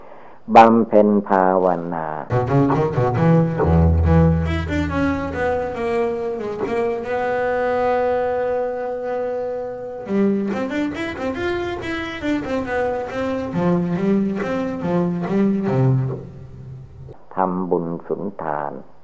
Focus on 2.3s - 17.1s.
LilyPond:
\new Staff \with { instrumentName = "double bass" } { \time 4/4 \tempo 4 = 139 b,8 cis8 dis8 b,8 e4 e,4 | e4 e'8 d'8 cis'4 b4 | ais4. gis8 ais4 b4~ | b1~ |
b2 g4 c'8 d'8 | e'8 c'8 f'4 e'4 d'8 c'8 | b4 c'4 f4 g4 | c'4 f4 g4 c4 | }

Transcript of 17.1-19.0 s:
ทำบุญสุนทาน